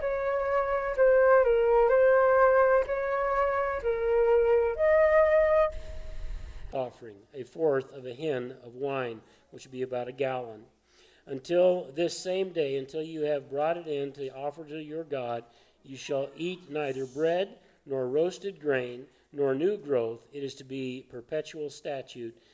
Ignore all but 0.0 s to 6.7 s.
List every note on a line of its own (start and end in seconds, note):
0.00 0.95 C#5
0.96 1.44 C5
1.44 1.88 A#4
1.88 2.84 C5
2.86 3.81 C#5
3.82 4.76 A#4
4.76 5.71 D#5